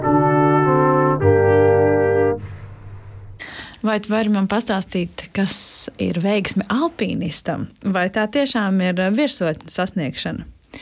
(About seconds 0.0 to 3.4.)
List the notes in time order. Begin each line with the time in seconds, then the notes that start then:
0.00 D3 D4 F#4 A4
0.65 C4
1.19 G2 A#3 D4 G4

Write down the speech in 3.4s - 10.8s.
Vai tu vari man pastāstīt, kas ir veiksme alpīnistam? Vai tā tiešām ir virsotnes sasniegšana?